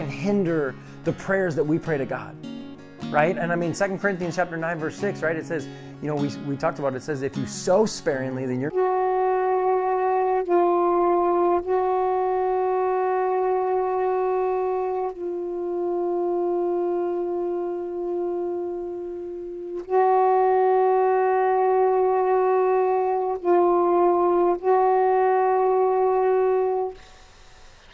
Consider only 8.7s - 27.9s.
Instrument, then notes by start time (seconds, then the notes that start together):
saxophone
8.70 F#4
10.43 F4
11.62 F#4
15.12 F4
19.84 F#4
23.38 F4
24.58 F#4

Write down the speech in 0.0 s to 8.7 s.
can hinder the prayers that we pray to God. Right? And I mean 2 Corinthians chapter 9 verse 6, right? It says, you know, we we talked about it, it says if you sow sparingly, then you're